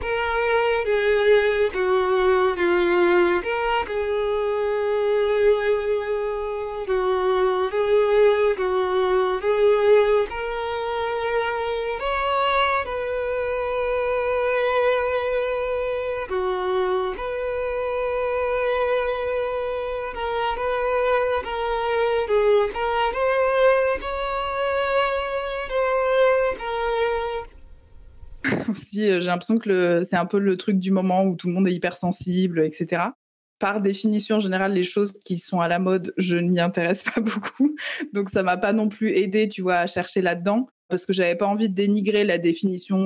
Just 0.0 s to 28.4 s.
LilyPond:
\new Staff \with { instrumentName = "violin" } { \time 4/4 \tempo 4 = 70 ais'4 gis'4 fis'4 f'4 | ais'8 gis'2.~ gis'8 | fis'4 gis'4 fis'4 gis'4 | ais'2 cis''4 b'4~ |
b'2. fis'4 | b'2.~ b'8 ais'8 | b'4 ais'4 gis'8 ais'8 c''4 | cis''2 c''4 ais'4 | }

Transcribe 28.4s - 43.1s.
aussi. J'ai l'impression que c'est un peu le truc du moment où tout le monde est hypersensible, etc par définition générale, les choses qui sont à la mode, je ne m'y intéresse pas beaucoup. Donc ça m'a pas non plus aidé, tu vois, à chercher là-dedans parce que j'avais pas envie de dénigrer la définition.